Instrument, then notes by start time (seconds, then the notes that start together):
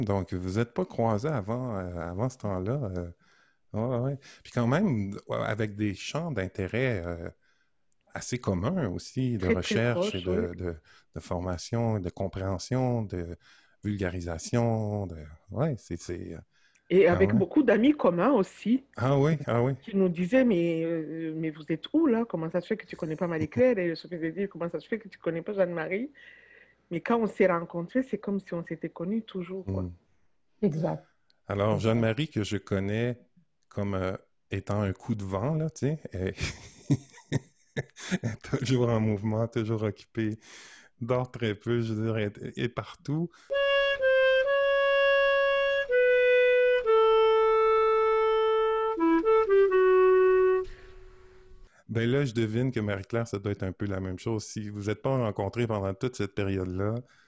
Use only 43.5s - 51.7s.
clarinet
43.50 C#5
43.98 C5
44.44 C#5
45.88 B4
46.84 A4
48.97 E4
49.22 A4
49.47 G4
49.68 F#4